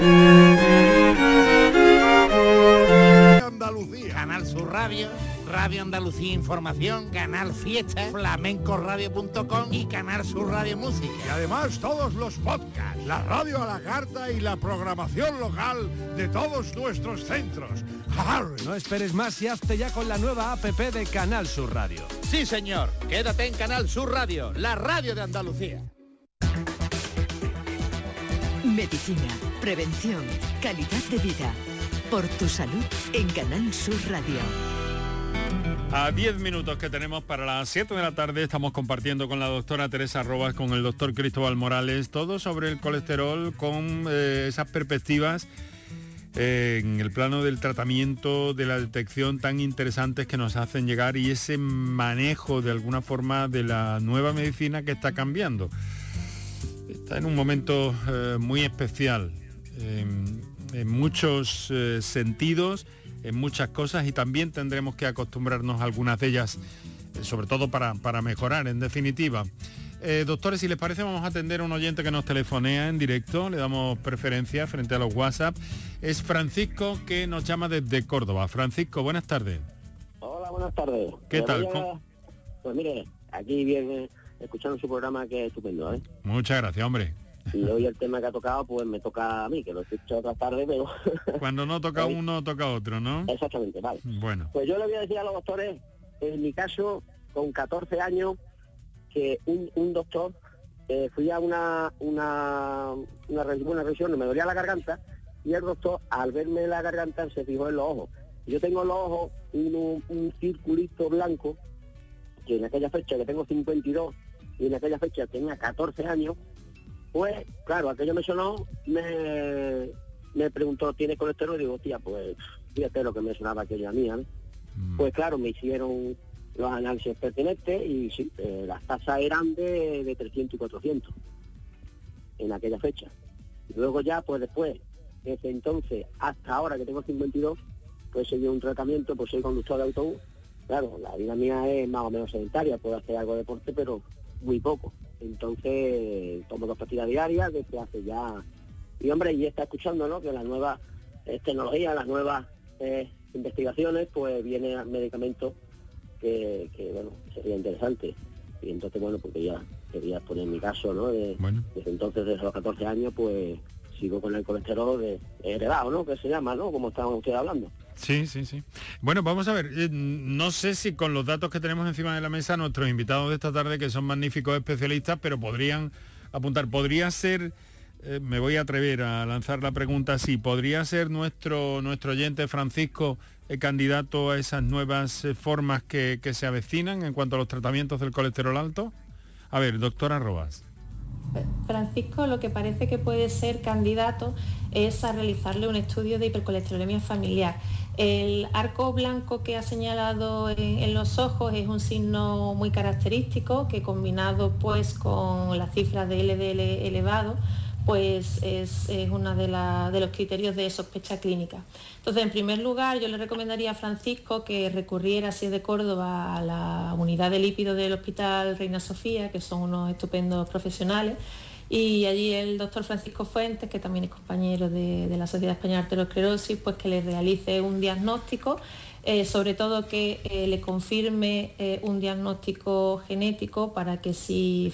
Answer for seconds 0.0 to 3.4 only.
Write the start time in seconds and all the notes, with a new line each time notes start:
0.00 F3 F4 C#5 G#5
0.56 F#3 D#4 C5
0.87 G#3
1.14 A#3 C#4 A#4 F#5
1.44 C4 D#4
1.72 C#4 F4 G#4 F5
1.99 G4 A#4
2.28 G#3 G#4 C5 D#5
2.83 F3 A4 F5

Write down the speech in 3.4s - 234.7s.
Andalucía. Canal Sur Radio, Radio Andalucía Información, Canal Fiesta, flamencoradio.com y Canal Sur Radio Música. Y además todos los podcasts, la radio a la carta y la programación local de todos nuestros centros. Harry. No esperes más y hazte ya con la nueva APP de Canal Sur Radio. Sí, señor. Quédate en Canal Sur Radio, la radio de Andalucía. Medicina, prevención, calidad de vida. Por tu salud en Canal Sur Radio. A 10 minutos que tenemos para las 7 de la tarde estamos compartiendo con la doctora Teresa Robas, con el doctor Cristóbal Morales, todo sobre el colesterol con eh, esas perspectivas eh, en el plano del tratamiento, de la detección tan interesantes que nos hacen llegar y ese manejo de alguna forma de la nueva medicina que está cambiando. Está en un momento eh, muy especial en, en muchos eh, sentidos, en muchas cosas y también tendremos que acostumbrarnos a algunas de ellas, eh, sobre todo para, para mejorar en definitiva. Doctores, si les parece, vamos a atender a un oyente que nos telefonea en directo, le damos preferencia frente a los WhatsApp. Es Francisco que nos llama desde Córdoba. Francisco, buenas tardes. Hola, buenas tardes. ¿Qué tal? voy a- ¿Cómo- Pues mire, aquí viene escuchando su programa que es estupendo, ¿eh? Muchas gracias, hombre. Y hoy el tema que ha tocado, pues me toca a mí, que lo he escuchado otra tarde, pero... Cuando no toca uno, toca otro, ¿no? Exactamente, vale. Bueno. Pues yo le voy a decir a los doctores, en mi caso, con 14 años, que un, un doctor, eh, fui a una, una, una, una revisión, me dolía la garganta, y el doctor, al verme la garganta, se fijó en los ojos. Yo tengo en los ojos un, un circulito blanco, que en aquella fecha, que tengo 52, y en aquella fecha tenía 14 años, pues, claro, aquello me sonó, me, me preguntó, ¿tiene colesterol? Y digo, tía, pues, fíjate lo que me sonaba aquello a mí, ¿eh? Pues claro, me hicieron los análisis pertinentes y sí, eh, las tasas eran de, de 300 y 400 en aquella fecha. Luego ya, pues después, desde entonces hasta ahora que tengo 52, pues seguí un tratamiento, pues soy conductor de autobús. Claro, la vida mía es más o menos sedentaria, puedo hacer algo de deporte, pero muy poco. Entonces, tomo dos pastillas diarias desde hace ya... Y hombre, y está escuchando, ¿no? Que las nuevas eh, tecnologías, las nuevas eh, investigaciones, pues viene medicamentos que, que, bueno, sería interesante. Y entonces, bueno, porque ya quería poner mi caso, ¿no? De- Desde entonces, desde los 14 años, pues sigo con el colesterol de, heredado, ¿no? Que se llama, ¿no? Como estaban ustedes hablando. Sí, sí, sí. Bueno, vamos a ver, eh, no sé si con los datos que tenemos encima de la mesa nuestros invitados de esta tarde, que son magníficos especialistas, pero podrían apuntar, podría ser, eh, me voy a atrever a lanzar la pregunta así, ¿podría ser nuestro, nuestro oyente Francisco eh, candidato a esas nuevas eh, formas que, que se avecinan en cuanto a los tratamientos del colesterol alto? A ver, doctora Robas. Francisco lo que parece que puede ser candidato es a realizarle un estudio de hipercolesterolemia familiar. El arco blanco que ha señalado en, los ojos es un signo muy característico que combinado pues con las cifras de LDL elevado pues es, uno de, de los criterios de sospecha clínica. Entonces, en primer lugar, yo le recomendaría a Francisco que recurriera, si es de Córdoba, a la unidad de lípidos del Hospital Reina Sofía, que son unos estupendos profesionales, y allí el doctor Francisco Fuentes, que también es compañero de, de la Sociedad Española de Arteriosclerosis, pues que le realice un diagnóstico eh, sobre todo que eh, le confirme eh, un diagnóstico genético para que si